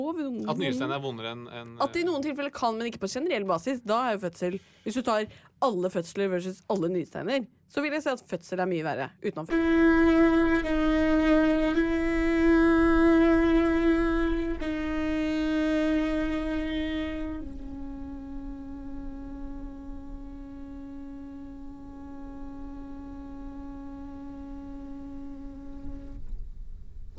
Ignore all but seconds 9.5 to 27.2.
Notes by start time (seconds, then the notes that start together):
9.50 E4
10.63 D#4
11.75 E4
14.60 D#4
17.40 C#4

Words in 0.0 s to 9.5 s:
vonde. At nyresteinen er vondere enn en, At det i noen tilfeller kan, men ikke på generell basis. Da er jo fødsel Hvis du tar alle fødsler versus alle nysteiner, så vil jeg si at fødsel er mye verre Utenom